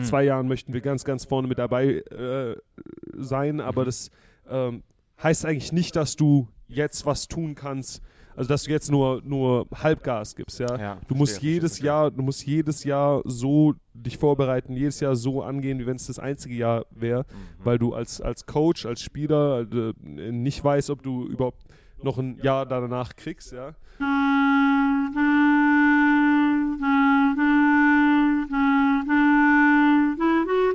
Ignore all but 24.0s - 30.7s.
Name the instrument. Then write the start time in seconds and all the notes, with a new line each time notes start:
clarinet
24.00 C#4
25.12 D4
26.78 C#4
27.35 D4
28.48 C#4
29.05 D4
30.17 E4
30.45 F#4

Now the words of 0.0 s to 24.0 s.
zwei Jahren möchten wir ganz, ganz vorne mit dabei äh, sein, aber mhm. das ähm, heißt eigentlich nicht, dass du jetzt was tun kannst, also dass du jetzt nur nur Halbgas gibst, ja. ja du musst verstehe, jedes verstehe. Jahr, du musst jedes Jahr so dich vorbereiten, jedes Jahr so angehen, wie wenn es das einzige Jahr wäre, mhm. weil du als als Coach, als Spieler äh, nicht weißt, ob du überhaupt noch ein Jahr danach kriegst, ja.